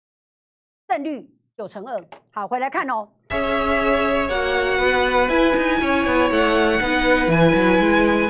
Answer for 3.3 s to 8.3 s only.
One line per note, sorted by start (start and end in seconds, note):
3.30 4.29 C#4
3.30 4.29 G#4
3.30 4.77 C#5
3.30 4.29 E5
4.29 4.79 A#3
4.29 5.29 F#4
4.29 5.29 F#5
4.77 5.28 B3
4.77 5.77 B4
5.28 5.53 E4
5.28 6.80 E4
5.28 6.29 G#5
5.56 5.81 D#4
5.81 6.05 C#4
5.81 6.81 C#5
6.05 6.30 B3
6.30 6.80 A3
6.30 7.31 F#5
6.80 7.27 B3
6.80 7.29 D#4
6.80 8.30 B4
7.27 7.52 E3
7.27 8.29 E4
7.27 8.30 G#5
7.54 7.79 F#3
7.79 8.29 G#3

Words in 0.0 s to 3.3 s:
胜率九成二。好，回来看哦。